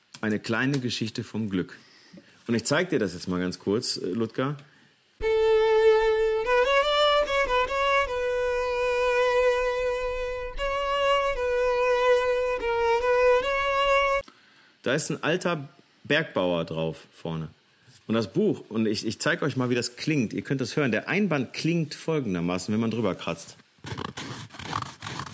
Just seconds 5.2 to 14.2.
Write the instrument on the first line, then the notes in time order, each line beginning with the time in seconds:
violin
5.21 A4
6.44 B4
6.64 C#5
6.82 D5
7.26 C#5
7.46 B4
7.68 C#5
8.07 B4
10.57 C#5
11.35 B4
12.60 A#4
13.01 B4
13.42 C#5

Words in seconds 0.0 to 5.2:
eine kleine Geschichte vom Glück. Und ich zeige dir das jetzt mal ganz kurz, äh, Ludger.